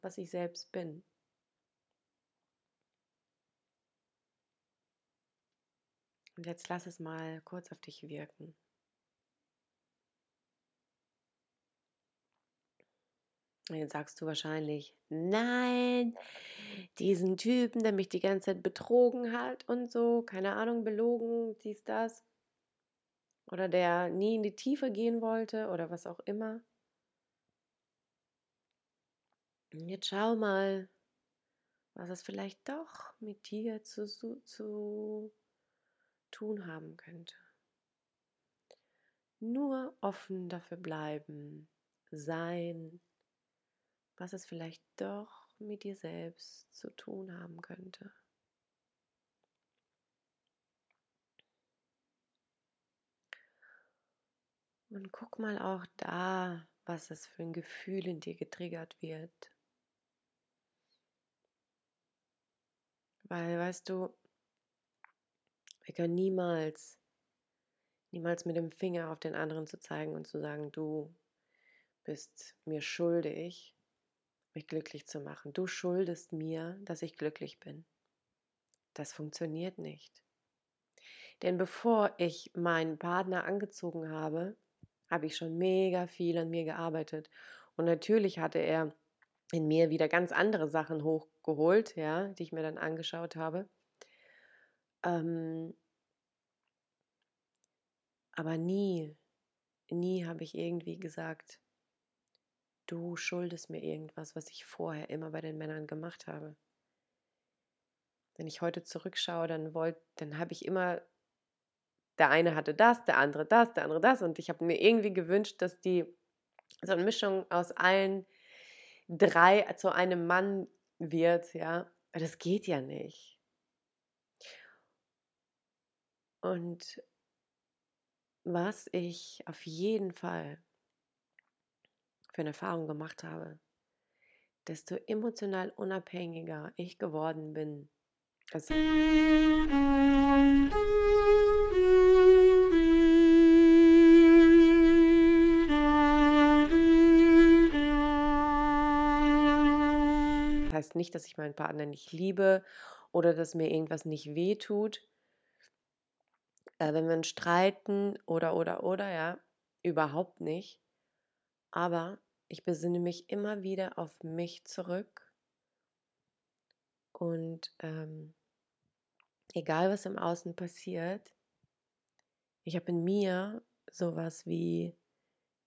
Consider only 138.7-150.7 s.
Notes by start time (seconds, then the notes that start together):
138.70 D#4
139.69 C#4
140.70 G#4
141.70 F#4
142.71 E4
145.68 D4
146.70 E4
147.72 D4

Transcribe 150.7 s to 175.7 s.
heißt nicht, dass ich meinen Partner nicht liebe oder dass mir irgendwas nicht wehtut. Äh, wenn wir streiten oder, oder, oder, ja, überhaupt nicht. Aber ich besinne mich immer wieder auf mich zurück und ähm, egal was im Außen passiert, ich habe in mir sowas wie